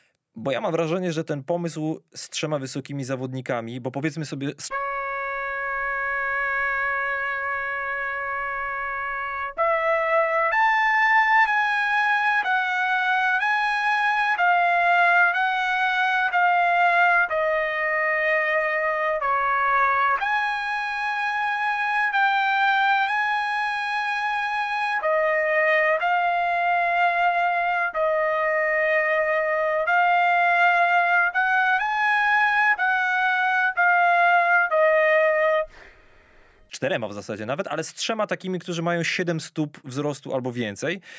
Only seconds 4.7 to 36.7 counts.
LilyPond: \new Staff \with { instrumentName = "trumpet" } { \time 4/4 \tempo 4 = 62 cis''1~ | cis''4 e''4 a''4 gis''4 | fis''4 gis''4 f''4 fis''4 | f''4 dis''2 cis''4 |
gis''2 g''4 gis''4~ | gis''4 dis''4 f''2 | dis''2 f''4. fis''8 | gis''4 fis''4 f''4 dis''4 | }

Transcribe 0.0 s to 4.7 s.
bo ja mam wrażenie, że ten pomysł z trzema wysokimi zawodnikami, bo powiedzmy sobie z